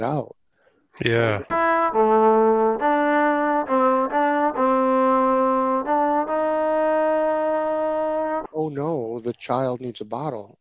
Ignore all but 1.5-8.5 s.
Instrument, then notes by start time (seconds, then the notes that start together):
trombone
1.50 E4
1.92 A3
2.79 D4
3.66 C4
4.10 D4
4.56 C4
5.85 D4
6.27 D#4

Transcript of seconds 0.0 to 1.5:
out. Yeah.